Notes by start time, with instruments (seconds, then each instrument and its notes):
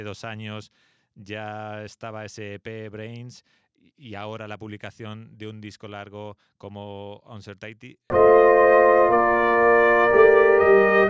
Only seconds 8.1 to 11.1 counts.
8.10 tuba A3, trombone F4, horn C5, trumpet D#5
9.09 tuba A#3, horn A#4, trumpet D5
10.10 tuba A3, trombone G4
10.59 tuba G3, trumpet D#5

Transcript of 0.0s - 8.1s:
dos años ya estaba ese EP Brains y ahora la publicación de un disco largo como Uncertainty,